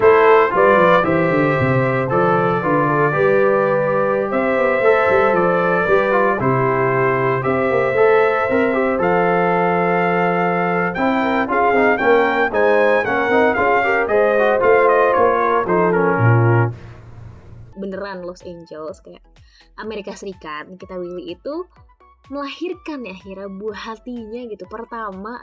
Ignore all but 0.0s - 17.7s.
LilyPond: <<
  \new Staff \with { instrumentName = "trumpet" } { \time 4/4 \tempo 4 = 115 c''4 d''4 e''2 | d''1~ | d''16 e''2 d''4.~ d''16~ | d''16 c''2 e''4.~ e''16~ |
e''4~ e''16 f''2~ f''8.~ | f''4 g''4 f''4 g''4 | gis''4 fis''4 f''4 dis''4 | f''8 dis''8 cis''4 c''8 ais'4. | }
  \new Staff \with { instrumentName = "horn" } { \time 4/4 a'4 b'4 c''2~ | c''4 b'8 a'8 b'2~ | b'16 c''2. b'8.~ | b'16 g'2 c''4.~ c''16~ |
c''1~ | c''4. ais'8 gis'4 ais'4 | c''4 ais'4 gis'8 ais'8 c''4~ | c''4. ais'8 a'4 f'4 | }
  \new Staff \with { instrumentName = "trombone" } { \time 4/4 e'4 f'4 g'2 | a'4 f'4 g'2~ | g'4~ g'16 a'2 g'8 f'16~ | f'16 e'2 g'4 a'8.~ |
a'16 ais'8 g'8 a'2~ a'8.~ | a'4 e'4 f'8 dis'8 cis'4 | dis'4 cis'8 dis'8 f'8 g'8 gis'8 fis'8 | f'2 dis'8 cis'4. | }
  \new Staff \with { instrumentName = "tuba" } { \time 4/4 a4 g8 f8 e8 d8 c4 | f4 d4 g2~ | g16 c'8 b8 a8 g8 f4 g8.~ | g16 c2 c'8 ais8 a8.~ |
a16 c'4 f2~ f8.~ | f4 c'4 cis'8 c'8 ais4 | gis4 ais8 c'8 cis'4 gis4 | a4 ais4 f4 ais,4 | }
>>